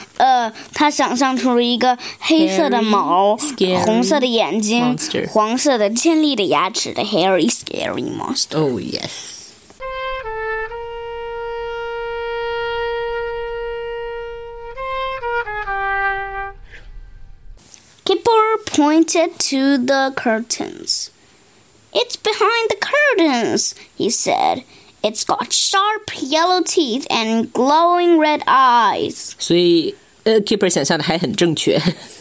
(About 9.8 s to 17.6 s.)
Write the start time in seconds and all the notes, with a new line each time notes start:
9.80 C5
10.23 A4
10.69 A#4
14.75 C5
15.21 A#4
15.45 G#4
15.65 G4